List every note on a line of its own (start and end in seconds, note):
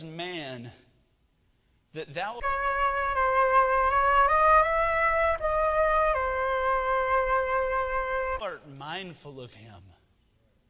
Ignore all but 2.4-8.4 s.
2.41 3.15 C#5
3.15 3.90 C5
3.90 4.28 C#5
4.28 4.62 D#5
4.62 5.37 E5
5.40 6.13 D#5
6.13 8.38 C5